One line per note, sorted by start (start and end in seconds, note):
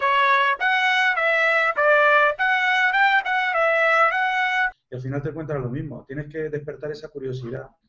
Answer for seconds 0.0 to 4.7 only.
0.00 0.58 C#5
0.59 1.16 F#5
1.16 1.75 E5
1.76 2.35 D5
2.38 2.93 F#5
2.93 3.22 G5
3.24 3.54 F#5
3.54 4.11 E5
4.11 4.70 F#5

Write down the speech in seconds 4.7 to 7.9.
Y al final te encuentras lo mismo. Tienes que despertar esa curiosidad,